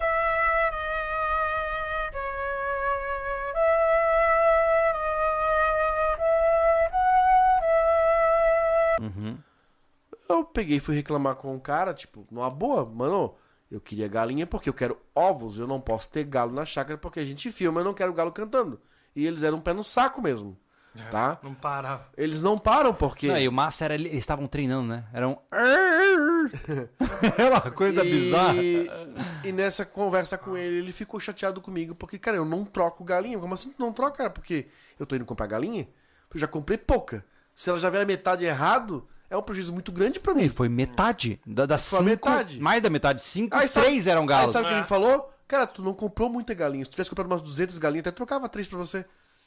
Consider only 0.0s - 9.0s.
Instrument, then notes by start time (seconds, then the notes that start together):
flute
0.00 E5
0.71 D#5
2.12 C#5
3.54 E5
4.93 D#5
6.18 E5
6.90 F#5
7.60 E5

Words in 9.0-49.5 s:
Uhum. Eu peguei e fui reclamar com o cara, tipo, numa boa, mano, eu queria galinha porque eu quero ovos, eu não posso ter galo na chácara porque a gente filma, eu não quero galo cantando. E eles eram um pé no saco mesmo, tá? Não parava. Eles não param porque... Não, e o massa era, eles estavam treinando, né? Era um... Era uma coisa e... bizarra. E nessa conversa com ele, ele ficou chateado comigo, porque, cara, eu não troco galinha. Como assim tu não troca, cara? Porque eu tô indo comprar galinha, eu já comprei pouca. Se ela já vier a metade errado, é um prejuízo muito grande pra mim. E foi metade. Da, das Foi cinco, metade. Mais da metade. Cinco, Aí sabe- três eram Aí galos. sabe o que É. ele falou? Cara, tu não comprou muita galinha. Se tu tivesse comprado umas 200 galinhas, até trocava três pra você.